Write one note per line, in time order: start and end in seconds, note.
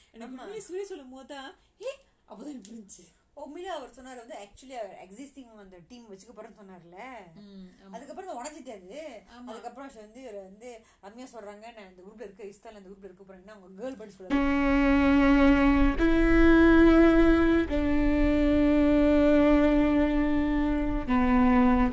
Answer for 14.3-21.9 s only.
14.30 15.96 C#4
15.98 17.67 E4
17.68 21.06 D4
21.06 21.91 B3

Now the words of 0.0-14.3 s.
எனக்கு சுரேஷ் சொல்லும் போது தான் ஏ அப்பதான் புரிஞ்சு உண்மையில அவர் சொன்னாரு வந்து ஆக்சுவலி அவர் எக்ஸிஸ்டிங் அந்த டீம் வச்சுக்க போறேன்னு சொன்னார்ல அதுக்கப்புறம் உடஞ்சிட்டாரு. அதுக்கப்புறம் வந்து வந்து ரம்யா சொல்றாங்க நான் இந்த குரூப்ல இருக்க இஸ்தால இந்த குரூப்ல இருக்க போறேன்னா அவங்க கேர்ள் பட்ஸ் கூட